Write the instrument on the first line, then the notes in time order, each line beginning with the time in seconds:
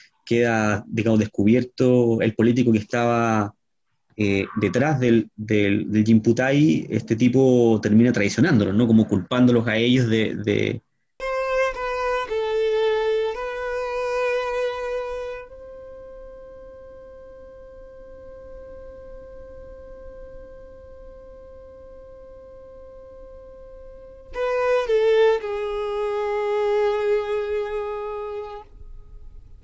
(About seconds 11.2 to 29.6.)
violin
11.20 C5
11.74 B4
12.29 A4
13.34 B4
15.48 C5
24.33 B4
24.87 A4
25.41 G#4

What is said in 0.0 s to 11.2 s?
queda, digamos, descubierto el político que estaba eh, detrás del, del, del Jinputai, este tipo termina traicionándolos, ¿no? Como culpándolos a ellos de, de,